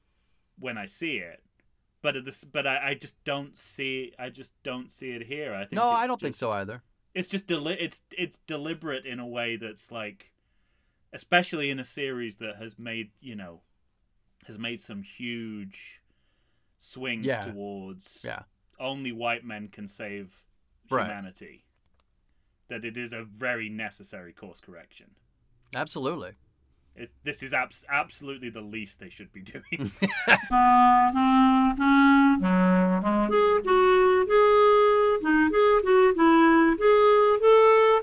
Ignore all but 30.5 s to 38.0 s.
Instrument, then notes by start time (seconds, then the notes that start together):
clarinet
30.50 B3
31.12 C4
31.77 C#4
32.39 F#3
33.02 G#3
33.29 G#4
33.64 F#4
34.26 G#4
35.20 D#4
35.50 G#4
35.82 F#4
36.14 E4
36.77 G#4
37.39 A4